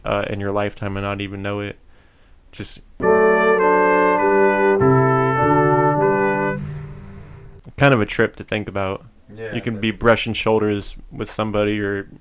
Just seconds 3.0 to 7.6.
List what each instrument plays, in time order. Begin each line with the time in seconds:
3.00 tuba F#3, trombone A3, horn A4, trumpet D5
3.59 trombone D4, trumpet C5
4.17 tuba G3, horn G4, trumpet B4
4.79 tuba C3, trombone E4, trumpet A4
5.36 tuba D3, trombone D4, horn F#4
5.93 tuba G3, horn G4
6.00 trumpet B4